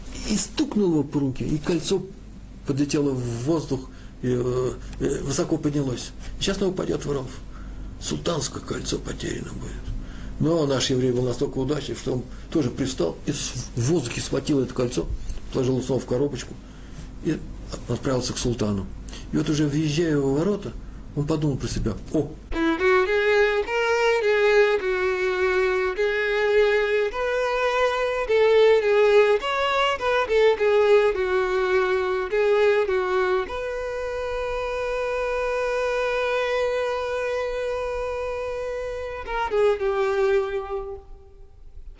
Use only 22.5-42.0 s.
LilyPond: \new Staff \with { instrumentName = "violin" } { \time 4/4 \tempo 4 = 104 e'8 fis'8 gis'4 ais'4 gis'4 | fis'2 gis'2 | b'2 a'4 gis'4 | cis''4 b'8 a'8 gis'4 fis'4~ |
fis'4 gis'4 fis'4 b'4~ | b'1~ | b'1~ | b'4 ais'8 gis'8 g'2 | }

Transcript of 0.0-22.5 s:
и стукнул его по руке, и кольцо подлетело в воздух, и, э, э, высоко поднялось. Сейчас оно упадет в ров. Султанское кольцо потеряно будет. Но наш еврей был настолько удачлив, что он тоже пристал и в воздухе схватил это кольцо, положил снова в коробочку и отправился к султану. И вот уже въезжая в ворота, он подумал про себя, о,